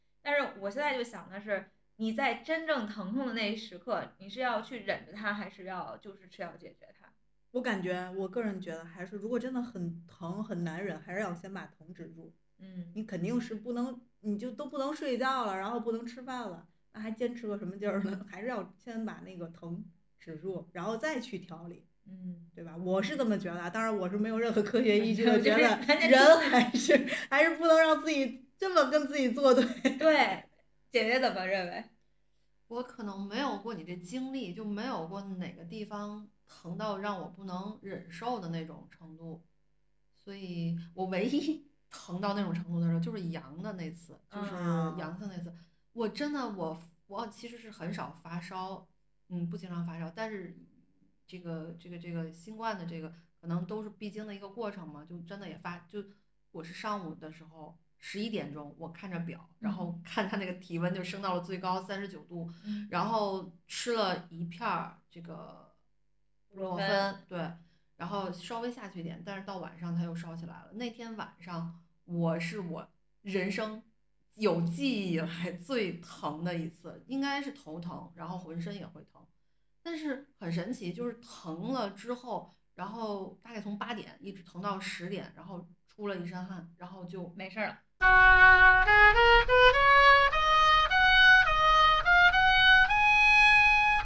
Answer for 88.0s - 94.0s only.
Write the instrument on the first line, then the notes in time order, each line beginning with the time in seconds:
oboe
88.01 F#4
88.85 G#4
89.14 A#4
89.48 B4
89.73 C#5
90.31 D#5
90.90 F#5
91.45 D#5
92.04 F5
92.32 F#5
92.88 G#5